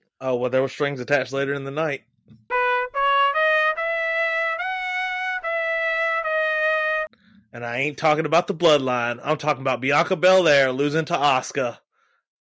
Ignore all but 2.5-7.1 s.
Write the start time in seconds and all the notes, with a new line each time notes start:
2.50 B4
2.94 C#5
3.33 D#5
3.76 E5
4.58 F#5
5.42 E5
6.23 D#5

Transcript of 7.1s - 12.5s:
and I ain't talking about the bloodline. I'm talking about Bianca Belair losing to Asuka.